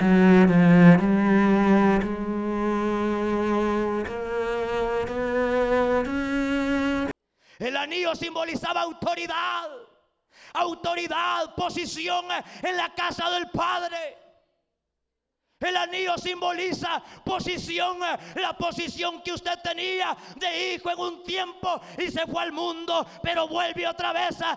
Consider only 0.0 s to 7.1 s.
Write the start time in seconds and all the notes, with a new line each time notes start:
0.00 F#3
0.48 F3
0.99 G3
2.02 G#3
4.06 A#3
5.07 B3
6.05 C#4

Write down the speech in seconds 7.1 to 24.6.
El anillo simbolizaba autoridad autoridad, posición en la casa del Padre. El anillo simboliza posición, la posición que usted tenía de hijo en un tiempo y se fue al mundo, pero vuelve otra vez